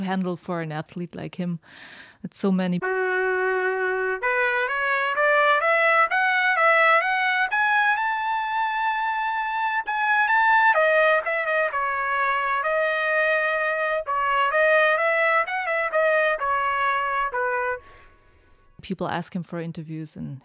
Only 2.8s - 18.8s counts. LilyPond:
\new Staff \with { instrumentName = "trumpet" } { \time 4/4 \tempo 4 = 128 fis'2. b'4 | cis''4 d''4 e''4 fis''4 | e''4 fis''4 gis''4 a''4~ | a''2. gis''4 |
a''4 dis''4 e''8 dis''8 cis''4~ | cis''4 dis''2. | cis''4 dis''4 e''4 fis''8 e''8 | dis''4 cis''2 b'4 | }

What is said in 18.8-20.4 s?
people ask him for interviews, and